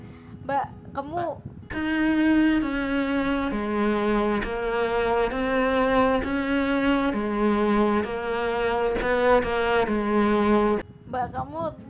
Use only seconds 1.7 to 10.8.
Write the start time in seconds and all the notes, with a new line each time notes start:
1.73 D#4
2.61 C#4
3.51 G#3
4.43 A#3
5.31 C4
6.23 C#4
7.13 G#3
8.04 A#3
9.02 B3
9.42 A#3
9.87 G#3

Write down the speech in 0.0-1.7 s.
Mbak kamu